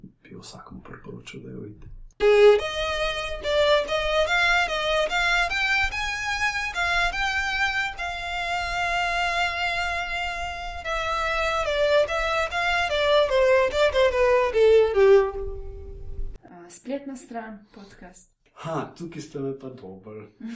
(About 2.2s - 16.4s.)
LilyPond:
\new Staff \with { instrumentName = "violin" } { \time 4/4 \tempo 4 = 146 gis'4 dis''2 d''4 | dis''4 f''4 dis''4 f''4 | g''4 gis''2 f''4 | g''2 f''2~ |
f''1~ | f''4 e''2 d''4 | e''4 f''4 d''4 c''4 | d''8 c''8 b'4 a'4 g'4 | }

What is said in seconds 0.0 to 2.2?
bi vsakomu priporočil, da jo vidi.